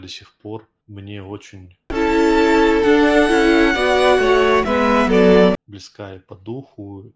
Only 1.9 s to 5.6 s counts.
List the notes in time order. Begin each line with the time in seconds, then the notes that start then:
1.90 C#4 E4 A4 A5
2.82 D4 F#5
3.28 C#4 E4
3.74 B3 F#4 D5
4.18 A3 C#5
4.64 G#3 B3 B4 E5
5.06 F#3 A4 D5